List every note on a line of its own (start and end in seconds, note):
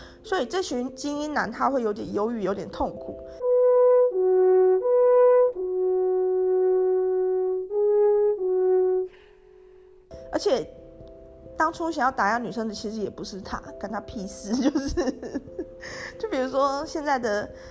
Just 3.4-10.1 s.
3.40 4.11 B4
4.11 4.80 F#4
4.80 5.52 B4
5.55 7.69 F#4
7.69 8.37 G#4
8.37 9.08 F#4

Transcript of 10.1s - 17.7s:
而且当初想要打压女生的其实也不是他，干他屁事， 就是就比如说现在的，